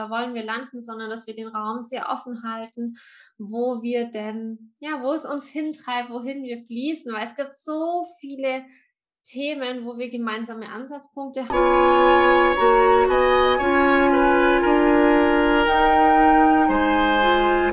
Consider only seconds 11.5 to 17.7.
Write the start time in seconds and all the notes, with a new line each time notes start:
11.50 B3 F4 C#5 G#5
12.56 A#3 F#4 A#5
13.07 B3 D#5 G#5
13.58 C#4 F4 C#5
14.12 B4
14.61 D4 A#4
15.66 D#4 G5
16.68 G#3 C5 G#5
17.20 F4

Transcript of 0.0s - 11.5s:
da wollen wir landen, sondern dass wir den Raum sehr offen halten, wo wir denn, ja, wo es uns hintreibt, wohin wir fließen, weil es gibt so viele Themen, wo wir gemeinsame Ansatzpunkte